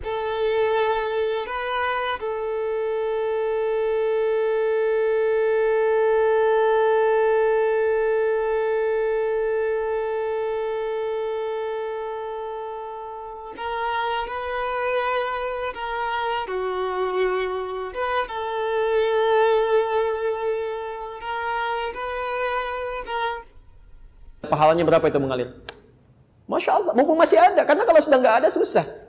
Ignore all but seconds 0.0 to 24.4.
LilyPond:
\new Staff \with { instrumentName = "violin" } { \time 4/4 \tempo 4 = 82 a'2 b'4 a'4~ | a'1~ | a'1~ | a'1~ |
a'2~ a'8 ais'4 b'8~ | b'4. ais'4 fis'4.~ | fis'8 b'8 a'2.~ | a'4 ais'4 b'4. ais'8 | }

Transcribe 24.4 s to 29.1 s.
pahalanya berapa itu mengalir? Masya Allah, mumpung masih ada. Karena kalau sudah nggak ada susah.